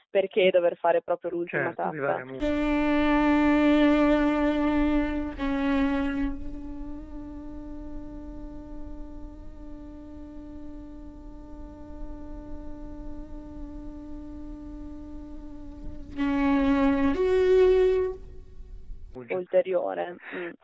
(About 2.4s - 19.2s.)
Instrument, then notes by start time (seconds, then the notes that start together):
viola
2.40 D4
5.38 C#4
6.35 D4
16.17 C#4
17.15 F#4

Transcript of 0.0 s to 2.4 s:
perché dover fare proprio l'ultima certo, tappa